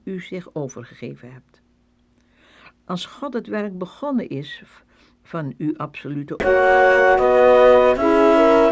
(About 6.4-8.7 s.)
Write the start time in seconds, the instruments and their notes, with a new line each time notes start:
6.40 cello A#3, saxophone F#4, horn C#5, clarinet F#5
7.17 cello B3, horn B4, clarinet D#5
7.95 cello C#4, saxophone E4, horn G#4, clarinet E5
8.36 horn A#4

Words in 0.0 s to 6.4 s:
u zich overgegeven hebt. Als God het werk begonnen is van uw absolute